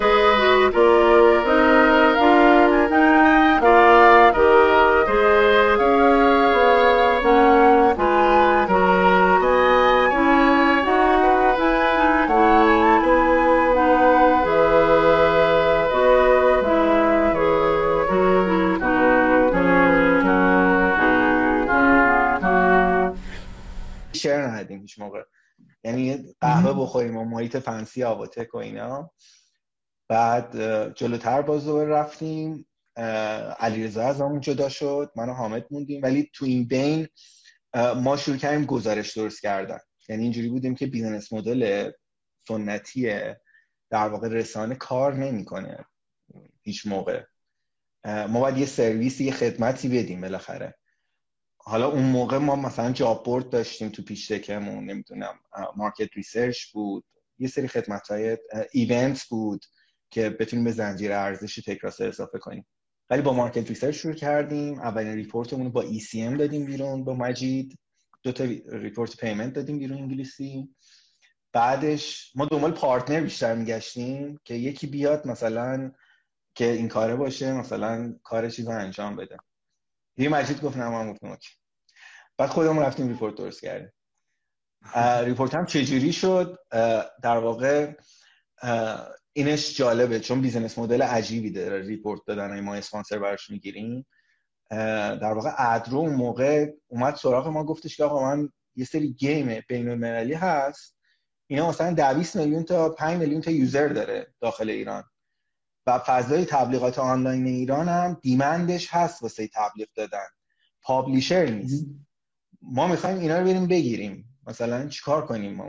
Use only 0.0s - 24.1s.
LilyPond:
<<
  \new Staff \with { instrumentName = "flute" } { \time 4/4 \tempo 4 = 83 dis''4 d''4 dis''4 f''8. gis''16 | g''4 f''4 dis''2 | f''2 fis''4 gis''4 | ais''4 gis''2 fis''4 |
gis''4 fis''8 gis''16 a''16 gis''4 fis''4 | e''2 dis''4 e''4 | cis''2 b'4 cis''8 b'8 | ais'4 gis'2 fis'4 | }
  \new Staff \with { instrumentName = "oboe" } { \time 4/4 b'4 ais'2.~ | ais'8 dis''8 d''4 ais'4 c''4 | cis''2. b'4 | ais'4 dis''4 cis''4. b'8~ |
b'4 cis''4 b'2~ | b'1~ | b'4 ais'4 fis'4 gis'4 | fis'2 f'4 fis'4 | }
  \new Staff \with { instrumentName = "clarinet" } { \time 4/4 gis'8 fis'8 f'4 dis'4 f'4 | dis'4 f'4 g'4 gis'4~ | gis'2 cis'4 f'4 | fis'2 e'4 fis'4 |
e'8 dis'8 e'2 dis'4 | gis'2 fis'4 e'4 | gis'4 fis'8 e'8 dis'4 cis'4~ | cis'4 dis'4 cis'8 b8 ais4 | }
  \new Staff \with { instrumentName = "bassoon" } { \time 4/4 gis4 ais4 c'4 d'4 | dis'4 ais4 dis4 gis4 | cis'4 b4 ais4 gis4 | fis4 b4 cis'4 dis'4 |
e'4 a4 b2 | e2 b4 gis4 | e4 fis4 b,4 f4 | fis4 b,4 cis4 fis4 | }
>>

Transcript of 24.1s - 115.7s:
share ندادیم هیچ موقع. یعنی قهوه بخوریم و محیط fancy آواتک و اینا. بعد جلوتر باز رفتیم. علیرضا ازمون جدا شد. من و حامد موندیم. ولی تو این بین ما شروع کردیم گزارش درست کردن. یعنی اینجوری بودیم که business model سنتی در واقع رسانه کار نمی‌کنه هیچ موقع. ما باید یه سرویس یه خدمتی بدیم بالاخره. حالا اون موقع ما مثلا job board داشتیم تو pitch deck مون نمی‌دونم market research بود یه سری خدمت های event بود که بتونیم به زنجیره ارزش تکراسا اضافه کنیم. ولی با market research شروع کردیم اولین report مون رو با ECM دادیم بیرون با مجید. دو تا report payment دادیم بیرون انگلیسی. بعدش ما دنبال partner بیشتر میگشتیم که یکی بیاد مثلا که این کاره باشه مثلا کار چیز رو انجام بده. یه مجید گفت نه من بعد خودمون رفتیم report درست کردیم. report هم چجوری شد؟ در واقع اینش جالبه چون business model عجیبی داره report دادن ما اسپانسر براش می‌گیریم. در واقع ادرو اون موقع اومد سراغ ما گفتش که آقا من یه سری game بین المللی هست. اینا مثلا 20 میلیون تا 5 میلیون تا user داره داخل ایران. و فضای تبلیغات آنلاین ایران هم دیمندش هست واسه تبلیغ دادن. پابلیشر نیست. ما می‌خوایم اینا رو بریم بگیریم. مثلا چیکار کنیم ما؟